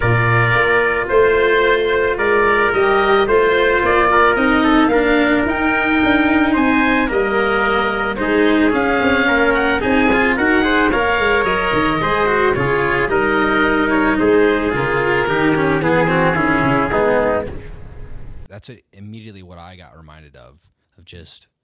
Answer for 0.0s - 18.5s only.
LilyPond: <<
  \new Staff \with { instrumentName = "oboe" } { \time 4/4 \tempo 4 = 110 d''2 c''2 | d''4 dis''4 c''4 d''4 | dis''4 f''4 g''2 | gis''4 dis''2 c''4 |
f''4. fis''8 gis''4 fis''4 | f''4 dis''2 cis''4 | dis''4. cis''8 c''4 ais'4~ | ais'4 gis'2. | }
  \new Staff \with { instrumentName = "trumpet" } { \time 4/4 ais'2 c''2 | ais'2 c''4. ais'8~ | ais'8 a'8 ais'2. | c''4 ais'2 gis'4~ |
gis'4 ais'4 gis'4 ais'8 c''8 | cis''2 c''4 gis'4 | ais'2 gis'2 | g'4 gis'8 fis'8 e'4 dis'4 | }
  \new Staff \with { instrumentName = "cello" } { \time 4/4 f'1~ | f'4 g'4 f'2 | dis'4 d'4 dis'2~ | dis'4 ais2 dis'4 |
cis'2 dis'8 f'8 fis'8 gis'8 | ais'2 gis'8 fis'8 f'4 | dis'2. f'4 | dis'8 cis'8 b8 c'8 cis'4 b4 | }
  \new Staff \with { instrumentName = "tuba" } { \time 4/4 ais,4 ais4 a2 | gis4 g4 a4 ais4 | c'4 ais4 dis'4 d'4 | c'4 g2 gis4 |
cis'8 c'8 ais4 c'4 dis'4 | ais8 gis8 fis8 dis8 gis4 cis4 | g2 gis4 cis4 | dis4 e4 dis8 cis8 gis4 | }
>>